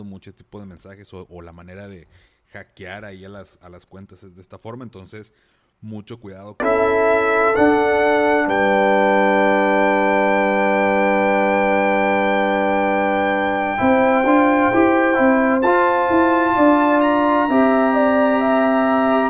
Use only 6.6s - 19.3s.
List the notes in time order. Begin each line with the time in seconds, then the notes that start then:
6.60 C#4 E4 A4 E5
7.55 D4 F#5
8.46 G3 B4 G5
13.78 C4 E4 C5
14.23 D4 F4
14.73 E4 G4
15.14 C4 E4
15.62 F4 A5
16.09 E4
16.55 D4 D5
17.00 A#5
17.48 C4 G4 E5
17.94 D5
18.40 E5